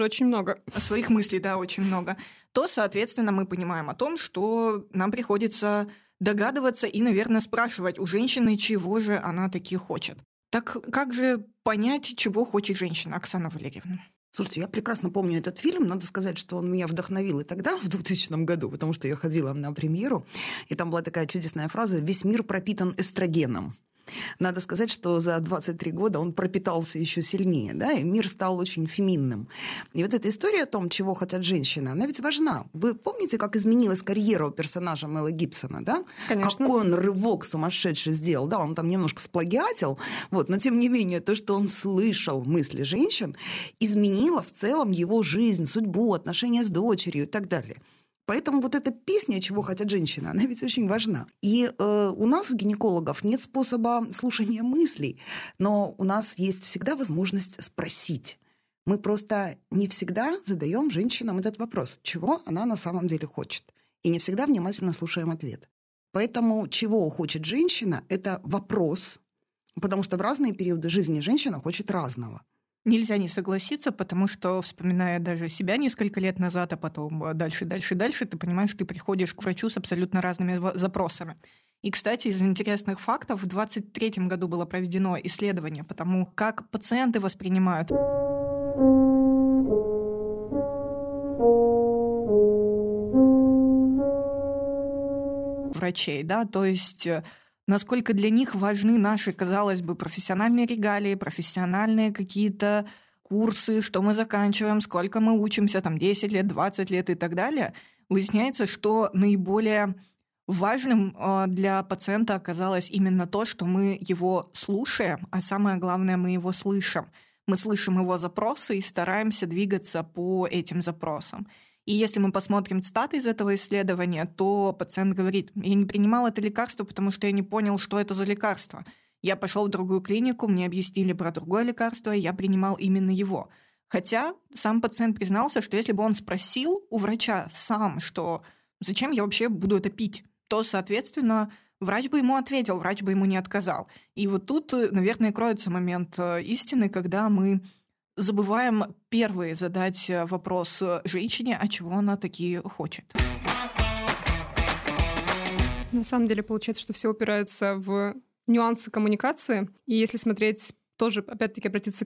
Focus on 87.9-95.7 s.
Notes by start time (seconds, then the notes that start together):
87.90 C#4
88.77 C4
89.68 G#3
90.51 C#4
91.39 A#3
92.26 G#3
93.12 C4
93.96 C#4